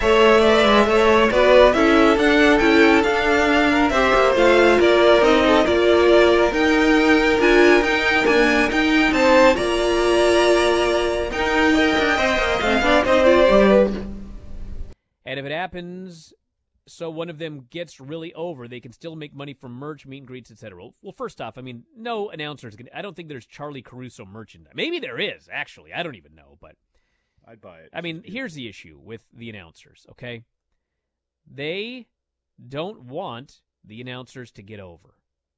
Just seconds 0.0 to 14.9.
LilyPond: <<
  \new Staff \with { instrumentName = "violin" } { \time 4/4 \tempo 4 = 138 e''2. d''4 | e''4 fis''4 g''4 f''4~ | f''4 e''4 f''4 d''4 | dis''4 d''2 g''4~ |
g''4 gis''4 g''4 gis''4 | g''4 a''4 ais''2~ | ais''2 g''2~ | g''4 f''4 dis''8 d''4. | }
  \new Staff \with { instrumentName = "violin" } { \time 4/4 cis''4 d''4 cis''4 b'4 | a'1~ | a'8 ais'8 c''2 ais'4~ | ais'8 a'8 ais'2.~ |
ais'1~ | ais'4 c''4 d''2~ | d''2 ais'4 dis''4~ | dis''4. d''8 c''4. b'8 | }
  \new Staff \with { instrumentName = "viola" } { \time 4/4 a'4 b'4 a'4 fis'4 | e'4 d'4 e'4 d'4~ | d'4 g'4 f'2 | dis'4 f'2 dis'4~ |
dis'4 f'4 dis'4 ais4 | dis'2 f'2~ | f'2 dis'4 ais'4 | c''4 c'8 d'8 dis'8 f'8 g'4 | }
  \new Staff \with { instrumentName = "cello" } { \time 4/4 a4. gis8 a4 b4 | cis'4 d'4 cis'4 d'4~ | d'4 c'8 ais8 a4 ais4 | c'4 ais2 dis'4~ |
dis'4 d'4 dis'4 d'4 | dis'4 c'4 ais2~ | ais2 dis'4. d'8 | c'8 ais8 a8 b8 c'4 g4 | }
>>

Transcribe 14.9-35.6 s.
and if it happens so one of them gets really over, they can still make money from merch, meet and greets, etc. Well, first off, I mean, no announcers to. I don't think there's Charly Caruso merchandise. Maybe there is, actually. I don't even know, but. I'd buy it. I mean, here's the issue with the announcers, okay? They don't want the announcers to get over.